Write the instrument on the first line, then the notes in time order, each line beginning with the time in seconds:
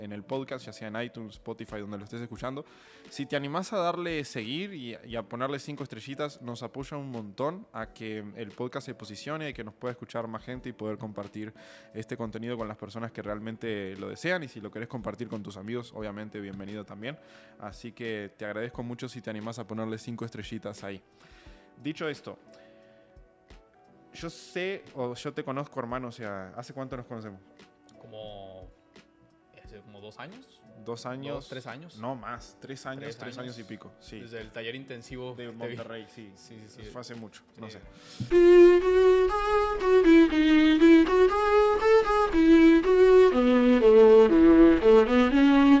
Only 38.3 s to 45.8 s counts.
viola
38.31 F4
38.81 F#4
39.28 G#4
39.80 F#4
40.04 E4
40.30 D#4
40.79 E4
41.07 F#4
41.28 G#4
41.80 A4
42.05 G#4
42.32 E4
42.83 F#4
43.32 B3
43.80 A3
44.29 E3
44.82 A3
45.06 B3
45.31 C#4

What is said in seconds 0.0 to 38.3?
en el podcast, ya sea en iTunes, Spotify, donde lo estés escuchando, si te animás a darle seguir y, y a ponerle cinco estrellitas, nos apoya un montón a que el podcast se posicione y que nos pueda escuchar más gente y poder compartir este contenido con las personas que realmente lo desean y si lo querés compartir con tus amigos, obviamente bienvenido también. Así que te agradezco mucho si te animás a ponerle cinco estrellitas ahí. Dicho esto, yo sé o yo te conozco, hermano, o sea, ¿hace cuánto nos conocemos? Como. Hace como dos años. ¿Dos años? Dos, tres años. No, más. Tres años, tres, Tres años. años. y pico. Sí. Desde el taller intensivo. de. Monterrey, sí. Sí, sí, sí. Fue hace mucho, no sé.